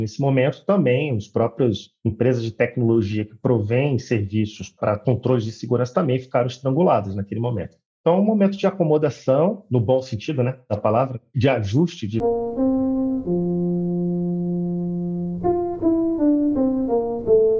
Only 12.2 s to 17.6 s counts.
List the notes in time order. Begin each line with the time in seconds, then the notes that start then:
12.20 A#3
12.56 C4
13.25 F3
15.43 F4
15.82 E4
16.18 D4
16.55 C4
16.88 A#3
17.26 A3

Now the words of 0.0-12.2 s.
nesse momento. Também as próprias empresas de tecnologia que provêm serviços para controles de segurança também ficaram estranguladas naquele momento. Então, é um momento de acomodação, no bom sentido né, da palavra, de ajuste, de